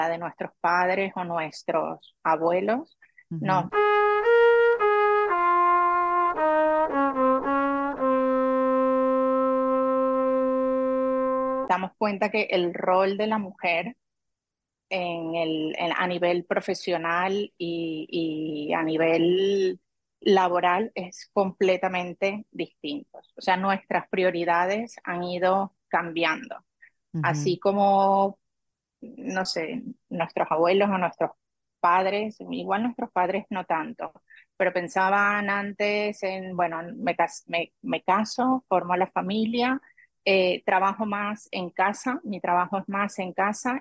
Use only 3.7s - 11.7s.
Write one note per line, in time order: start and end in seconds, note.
3.73 4.23 G#4
4.23 4.76 A#4
4.79 5.29 G#4
5.29 6.35 F4
6.36 6.89 D#4
6.90 7.14 C#4
7.14 7.41 C4
7.43 7.96 C#4
7.97 11.68 C4